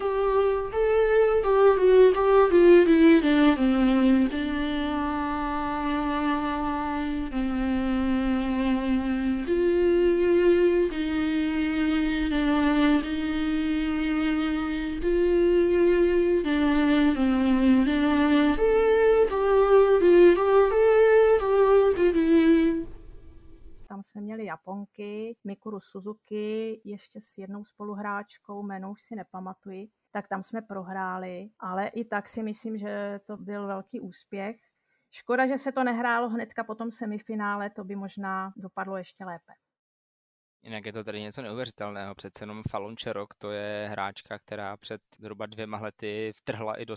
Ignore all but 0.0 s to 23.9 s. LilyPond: \new Staff \with { instrumentName = "viola" } { \time 4/4 \tempo 4 = 84 g'4 a'4 g'8 fis'8 g'8 f'8 | e'8 d'8 c'4 d'2~ | d'2~ d'16 c'4.~ c'16~ | c'4~ c'16 f'2 dis'8.~ |
dis'4~ dis'16 d'4 dis'4.~ dis'16~ | dis'4 f'2 d'4 | c'4 d'4 a'4 g'4 | f'8 g'8 a'4 g'8. f'16 e'4 | }